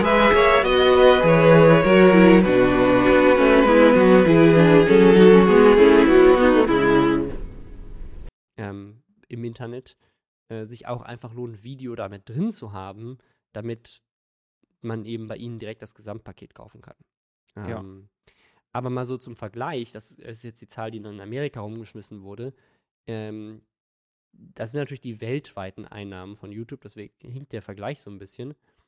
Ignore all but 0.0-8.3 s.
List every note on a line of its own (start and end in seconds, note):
0.00 0.31 G#3
0.00 0.61 G#4
0.00 0.33 B4
0.00 0.65 E5
0.32 0.62 A#3
0.32 0.64 C#5
0.62 1.22 B3
0.62 1.20 F#4
0.62 0.94 D#5
0.62 1.26 D#5
0.94 1.82 B4
1.20 1.83 E3
1.20 1.81 G#4
1.26 2.41 C#5
1.82 2.45 F#3
1.82 2.12 F#4
1.82 2.43 A#4
2.12 2.43 E4
2.41 3.05 B2
2.41 3.36 D4
2.41 3.64 F#4
2.41 4.83 B4
3.08 3.38 B3
3.36 3.63 A3
3.36 3.65 C#4
3.63 3.94 G#3
3.63 4.25 B3
3.63 3.95 E4
3.94 4.25 F#3
3.94 4.25 F#4
4.25 4.86 E3
4.25 4.55 E4
4.25 5.18 G#4
4.55 4.85 D4
4.86 5.50 F#3
4.86 5.15 C#4
4.86 5.46 A4
5.15 5.30 D#4
5.15 5.78 F#4
5.31 5.47 C#4
5.46 5.76 G#3
5.46 5.77 B3
5.46 6.07 G#4
5.76 6.06 A3
5.76 6.07 C#4
5.76 6.38 E4
6.06 6.37 F#3
6.06 6.67 B3
6.06 6.66 F#4
6.37 6.53 B3
6.37 6.67 D#4
6.54 6.68 A3
6.66 7.29 C#3
6.66 7.28 G#3
6.66 7.27 E4
6.66 7.28 E4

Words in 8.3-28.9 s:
ähm, im Internet, äh, sich auch einfach lohnt, Video damit drin zu haben, damit man eben bei ihnen direkt das Gesamtpaket kaufen kann. Ähm, ja. Aber mal so zum Vergleich, das ist jetzt die Zahl, die in Amerika rumgeschmissen wurde. Ähm, das sind natürlich die weltweiten Einnahmen von YouTube, deswegen hinkt der Vergleich so ein bisschen.